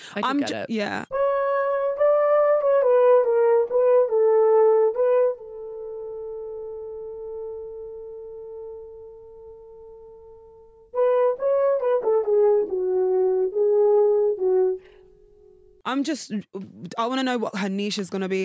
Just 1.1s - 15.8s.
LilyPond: \new Staff \with { instrumentName = "horn" } { \time 4/4 \tempo 4 = 140 cis''2 d''4. cis''8 | b'4 ais'4 b'4 a'4~ | a'4 b'4 a'2~ | a'1~ |
a'1~ | a'2. b'4 | cis''4 b'8 a'8 gis'4 fis'4~ | fis'4 gis'2 fis'4 | }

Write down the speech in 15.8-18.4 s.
I'm just. I want to know what her niche is gonna be.